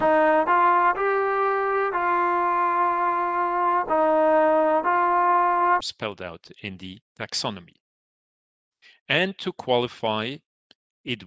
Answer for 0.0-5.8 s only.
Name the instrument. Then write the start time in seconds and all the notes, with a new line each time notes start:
trombone
0.00 D#4
0.47 F4
0.96 G4
1.93 F4
3.88 D#4
4.83 F4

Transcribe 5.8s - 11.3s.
spelled out in the taxonomy. And to qualify, it